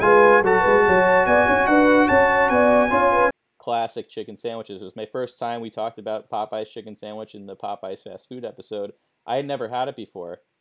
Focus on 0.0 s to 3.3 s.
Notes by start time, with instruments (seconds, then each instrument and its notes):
0.00 tuba G#3, trombone F4, horn B4, trumpet G#5
0.41 tuba F#3, trombone F#4, horn A4, trumpet A5
0.60 tuba G#3, horn B4
0.86 tuba F#3, horn C#5
1.26 tuba B3, horn D5, trumpet G#5
1.46 tuba C#4, horn C#5
1.66 tuba D4, horn B4, trumpet F#5
2.07 tuba C#4, horn C#5, trumpet A5
2.49 tuba B3, horn D5, trumpet G#5
2.89 tuba C#4, trombone F4, horn C#5
3.11 horn B4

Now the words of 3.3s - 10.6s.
classic chicken sandwiches. It was my first time we talked about Popeyes chicken sandwich in the Popeyes fast food episode. I had never had it before.